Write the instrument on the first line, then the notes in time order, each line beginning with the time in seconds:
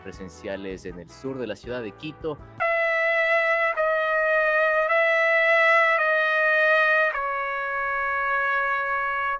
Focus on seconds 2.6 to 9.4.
trumpet
2.60 E5
3.76 D#5
4.88 E5
5.98 D#5
7.13 C#5